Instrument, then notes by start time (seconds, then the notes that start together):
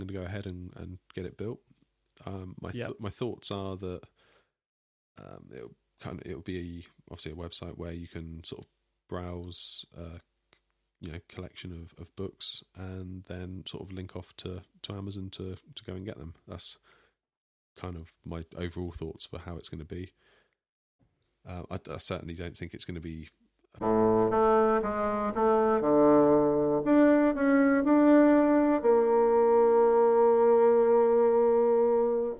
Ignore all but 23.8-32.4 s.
bassoon
23.80 A2
24.30 A3
24.82 G#3
25.34 A3
25.80 D3
26.84 D4
27.34 C#4
27.84 D4
28.82 A#3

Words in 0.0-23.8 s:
going to go ahead and, and get it built. Um, my th- Yep. my thoughts are that um, it'll kind of it'll be obviously a website where you can sort of browse, uh, you know, collection of, of books and then sort of link off to, to Amazon to to go and get them. That's kind of my overall thoughts for how it's going to be. Uh, I, I certainly don't think it's going to be a